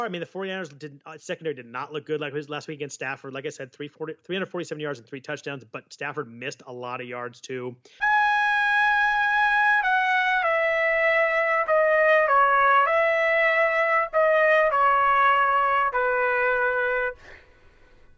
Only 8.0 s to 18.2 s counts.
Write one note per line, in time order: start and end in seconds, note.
8.00 9.83 G#5
9.83 10.43 F#5
10.43 11.65 E5
11.67 12.28 D#5
12.28 12.86 C#5
12.86 14.08 E5
14.13 14.71 D#5
14.71 15.93 C#5
15.93 17.15 B4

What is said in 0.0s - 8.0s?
I mean, the 49ers did, uh, secondary did not look good like his last week against Stafford. Like I said, 347 yards and three touchdowns, but Stafford missed a lot of yards too.